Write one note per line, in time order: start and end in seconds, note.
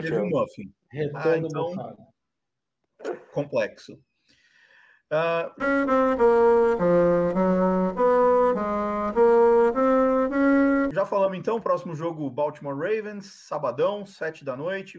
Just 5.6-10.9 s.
5.60 5.86 C#4
5.86 6.16 C4
6.18 6.77 A#3
6.78 7.34 F3
7.34 7.92 F#3
7.96 8.54 B3
8.54 9.13 G#3
9.14 9.73 A#3
9.73 10.29 C4
10.29 10.88 C#4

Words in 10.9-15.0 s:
já falamos então, próximo jogo Baltimore Ravens, sabadão, sete da noite,